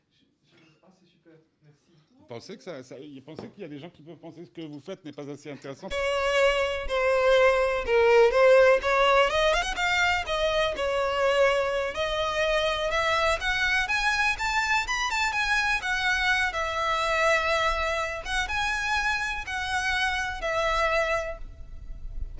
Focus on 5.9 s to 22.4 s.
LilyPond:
\new Staff \with { instrumentName = "violin" } { \time 4/4 \tempo 4 = 124 cis''2 c''2 | ais'4 c''4 cis''4 dis''8 f''16 fis''16 | f''4 dis''4 cis''2~ | cis''8 dis''2 e''4 fis''8~ |
fis''8 gis''4 a''4 b''8 a''8 gis''8~ | gis''8 fis''4. e''2~ | e''4. fis''8 gis''2 | fis''2 e''2 | }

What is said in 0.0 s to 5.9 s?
Je- je- Ah, c'est super, merci. Vous pensez que ça, ça- il pensez qu'il y a des gens qui peuvent penser que ce que vous faites n'est pas assez intéressant?